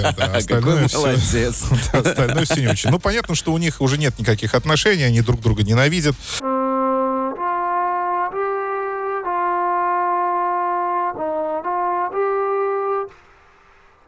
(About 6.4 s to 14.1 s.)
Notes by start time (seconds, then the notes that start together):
6.40 C4
7.36 F4
8.31 G4
9.24 F4
11.17 D#4
11.63 F4
12.12 G4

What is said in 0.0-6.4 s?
Да. Какой Остальное всё- молодец. Да, Остальное все не очень. Ну, понятно, что у них уже нет никаких отношений, они друг друга ненавидят.